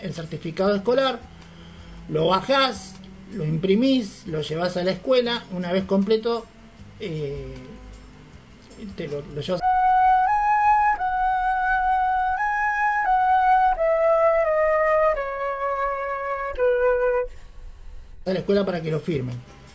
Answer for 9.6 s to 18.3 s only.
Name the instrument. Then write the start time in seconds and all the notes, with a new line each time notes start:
flute
9.60 F#5
10.26 G#5
10.98 F#5
12.37 G#5
13.05 F#5
13.76 E5
14.44 D#5
15.15 C#5
16.57 B4